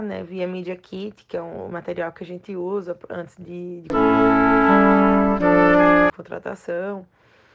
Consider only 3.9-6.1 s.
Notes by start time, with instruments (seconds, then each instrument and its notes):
3.90 bassoon A2, clarinet C#4, oboe E4, flute A4
4.67 bassoon G3
5.37 bassoon F3, clarinet D4, oboe A4, flute D5
5.77 oboe G#4